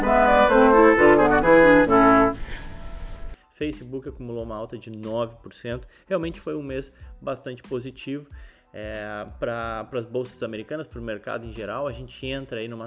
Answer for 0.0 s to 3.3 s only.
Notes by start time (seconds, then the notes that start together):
0.00 G#3 B3 B4 E5
0.27 D5
0.48 A3 C4 C5
0.71 E4 A4
0.96 D3 F4 B4
1.17 B3 G#4 C5
1.29 F#4 D5
1.41 E3 E4 G#4 B4
1.63 D4
1.85 A2 C#4 E4 A4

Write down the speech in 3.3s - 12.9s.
Facebook acumulou uma alta de 9%, realmente foi um mês bastante positivo é, para as bolsas americanas, para o mercado em geral, a gente entra aí numa